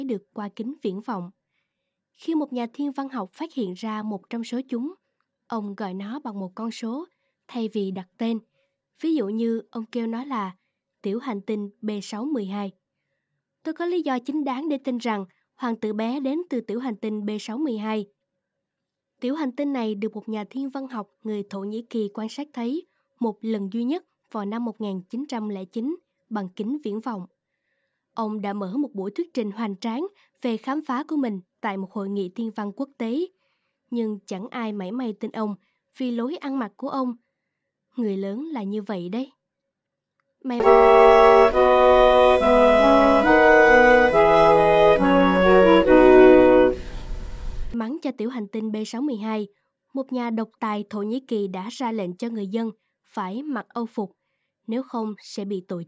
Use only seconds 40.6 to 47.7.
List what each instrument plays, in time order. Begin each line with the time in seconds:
40.60 bassoon A#3, saxophone G4, viola C#5, clarinet E5
41.50 bassoon B3, saxophone F#4, viola B4, clarinet D#5
42.39 bassoon G#3, saxophone B3, clarinet E5
42.79 saxophone C#4
43.22 bassoon D#3, saxophone D#4, clarinet F#5
43.67 saxophone B3
44.11 bassoon E3, saxophone G#4, clarinet E5
44.54 clarinet D#5
44.95 bassoon F#3, saxophone C#4, clarinet C#5
45.42 saxophone F#4, viola A#4
45.62 saxophone E4
45.84 bassoon B2, saxophone D#4, viola F#4, clarinet B4